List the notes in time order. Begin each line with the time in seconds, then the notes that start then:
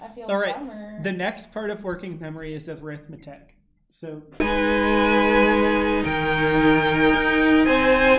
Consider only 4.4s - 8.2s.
4.40 G#3 D#4 B4 G#5
6.04 D#3 A#4 G5
7.13 D#4
7.64 C4 C5 G#5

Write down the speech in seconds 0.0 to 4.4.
I feel All right. bummer. The next part of working memory is arithmetic. So